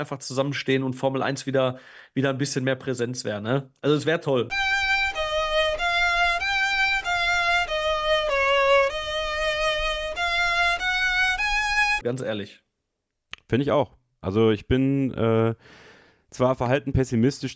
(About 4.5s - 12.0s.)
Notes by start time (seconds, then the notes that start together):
4.50 G5
5.14 D#5
5.78 F5
6.39 G5
7.04 F5
7.68 D#5
8.29 C#5
8.89 D#5
10.16 F5
10.79 F#5
11.37 G#5